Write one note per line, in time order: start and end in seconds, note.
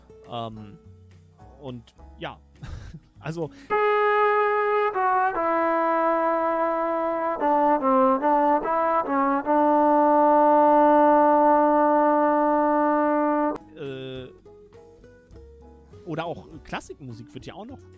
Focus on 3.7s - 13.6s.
3.70 4.93 G#4
4.93 5.34 F#4
5.34 7.39 E4
7.39 7.80 D4
7.80 8.20 C4
8.20 8.61 D4
8.63 9.04 E4
9.05 9.44 C#4
9.44 13.55 D4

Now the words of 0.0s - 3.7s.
Ähm, und ja, also